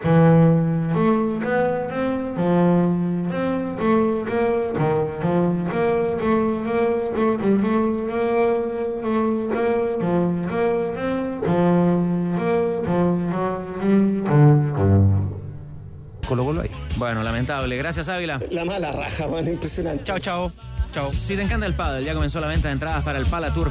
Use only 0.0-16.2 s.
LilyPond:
\new Staff \with { instrumentName = "double bass" } { \time 4/4 \tempo 4 = 126 e2 a4 b4 | c'4 f2 c'4 | a4 ais4 dis4 f4 | ais4 a4 ais4 a8 g8 |
a4 ais2 a4 | ais4 f4 ais4 c'4 | f2 ais4 f4 | fis4 g4 d4 g,4 | }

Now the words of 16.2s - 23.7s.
con Colo Colo ahí. Bueno, lamentable. Gracias, Ávila. La mala raja, man, impresionante. Chao, chao. Chao. Si te encanta el pádel, ya comenzó la venta de entradas para el Pala Tour